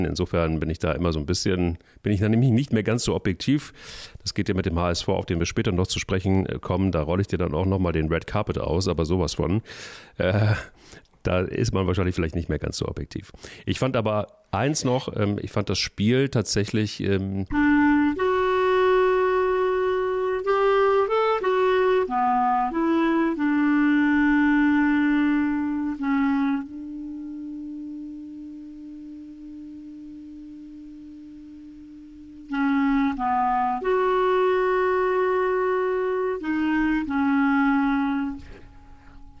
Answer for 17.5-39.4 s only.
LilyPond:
\new Staff \with { instrumentName = "clarinet" } { \time 4/4 \tempo 4 = 92 d'4 fis'2.~ | fis'8 g'4 a'8 fis'4 b4 | e'4 d'2.~ | d'4 cis'4 d'2~ |
d'1~ | d'2. cis'4 | b4 fis'2.~ | fis'4 dis'4 cis'2 | }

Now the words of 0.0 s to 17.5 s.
Insofern bin ich da immer so ein bisschen, bin ich da nämlich nicht mehr ganz so objektiv. Das geht ja mit dem HSV, auf den wir später noch zu sprechen äh, kommen. Da rolle ich dir dann auch nochmal den Red Carpet aus, aber sowas von. Äh, da ist man wahrscheinlich vielleicht nicht mehr ganz so objektiv. Ich fand aber eins noch, ähm, ich fand das Spiel tatsächlich ähm,